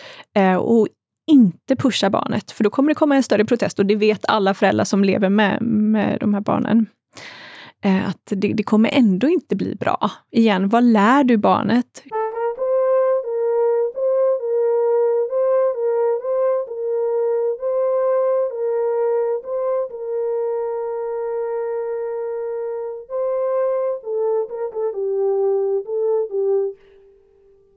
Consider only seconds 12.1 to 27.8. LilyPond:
\new Staff \with { instrumentName = "horn" } { \time 4/4 \tempo 4 = 131 a'8 ais'8 c''4. ais'4. | c''4 ais'2 c''4 | ais'4 c''4 ais'2 | c''2 ais'2 |
c''4 ais'2.~ | ais'1 | c''2 a'4 ais'8 a'8 | g'2 a'4 g'4 | }